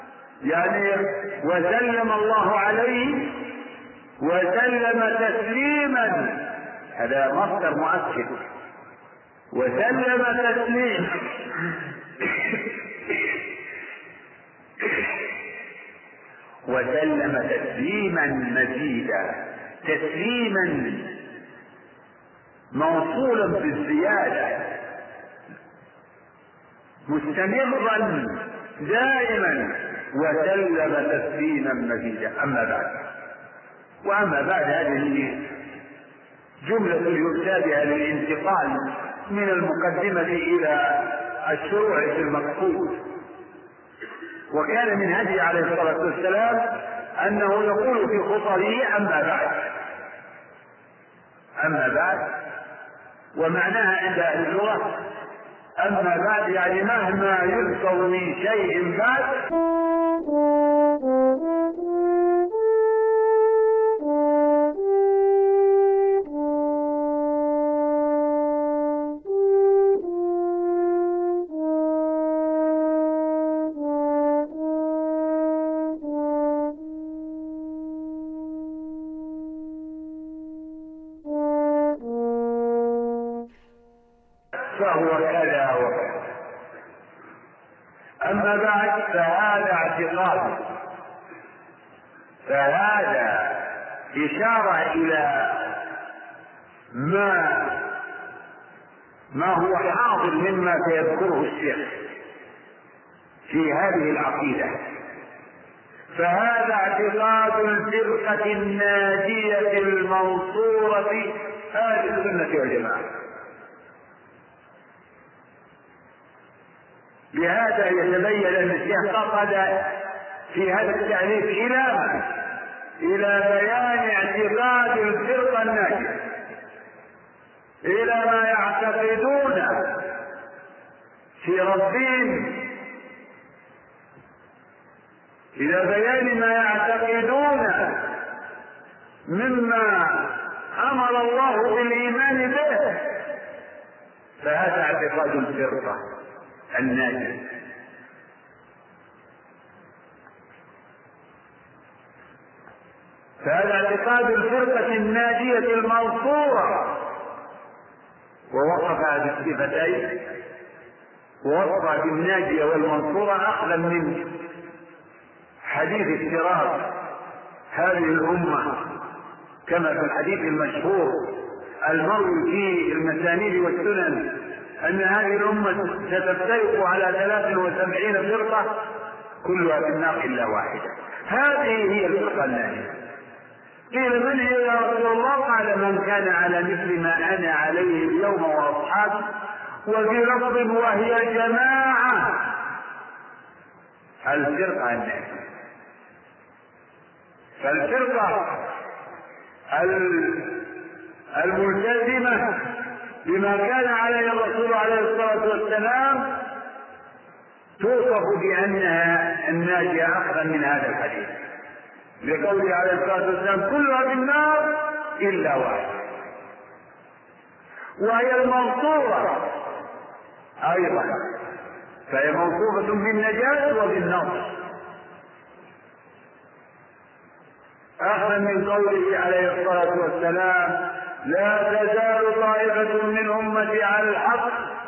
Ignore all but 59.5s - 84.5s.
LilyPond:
\new Staff \with { instrumentName = "horn" } { \time 4/4 \tempo 4 = 80 e'4 d'4 c'8 e'8 f'4 | a'2 d'4 g'4~ | g'4 d'2.~ | d'4 g'4 f'2 |
dis'2. d'4 | dis'2 d'4 dis'4~ | dis'1~ | dis'4 d'4 ais2 | }